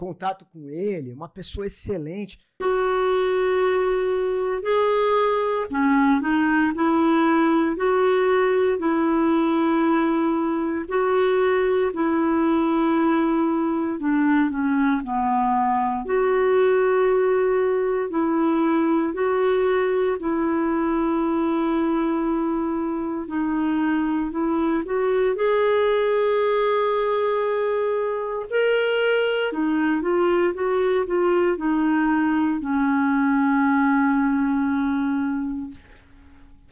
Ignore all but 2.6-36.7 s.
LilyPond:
\new Staff \with { instrumentName = "clarinet" } { \time 4/4 \tempo 4 = 58 fis'2 gis'4 cis'8 dis'8 | e'4 fis'4 e'2 | fis'4 e'2 d'8 cis'8 | b4 fis'2 e'4 |
fis'4 e'2. | dis'4 e'8 fis'8 gis'2~ | gis'4 ais'4 dis'8 f'8 fis'8 f'8 | dis'4 cis'2. | }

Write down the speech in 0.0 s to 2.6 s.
contato com ele, uma pessoa excelente.